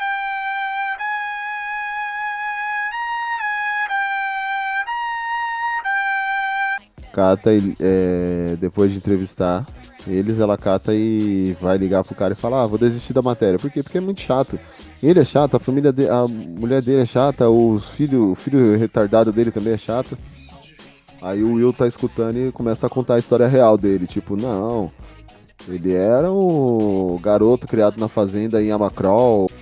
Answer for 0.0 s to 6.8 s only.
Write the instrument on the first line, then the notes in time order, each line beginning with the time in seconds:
trumpet
0.00 G5
0.98 G#5
2.91 A#5
3.39 G#5
3.88 G5
4.86 A#5
5.84 G5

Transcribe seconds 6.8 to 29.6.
cata e é, depois de entrevistar eles, ela cata e vai ligar pro cara e fala, ah, vou desistir da matéria. Por quê? Porque é muito chato. Ele é chato, a família a mulher dele é chata, os filho, o filho retardado dele também é chato. Aí o Will tá escutando e começa a contar a história real dele. Tipo, não. Ele era um garoto criado na fazenda em Amacrol.